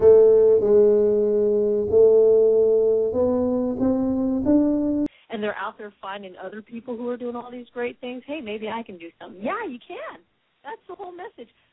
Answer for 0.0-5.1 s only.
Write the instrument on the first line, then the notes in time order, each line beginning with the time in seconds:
tuba
0.00 A3
0.60 G#3
1.89 A3
3.13 B3
3.79 C4
4.45 D4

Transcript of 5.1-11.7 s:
and they're out there finding other people who are doing all these great things. Hey, maybe I can do something. Yeah, you can. That's the whole message.